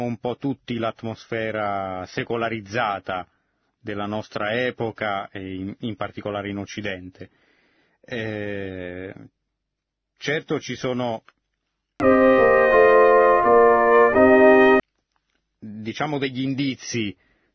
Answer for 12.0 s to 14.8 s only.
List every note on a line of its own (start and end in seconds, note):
12.00 12.37 C4
12.00 12.71 G4
12.00 13.42 C5
12.00 13.43 D#5
12.38 12.72 A#3
12.71 13.42 A3
12.71 14.12 F4
13.43 14.14 A#3
13.43 14.11 A#4
13.43 14.14 D5
14.11 14.80 C4
14.11 14.80 D#4
14.11 14.80 G4
14.11 14.80 D#5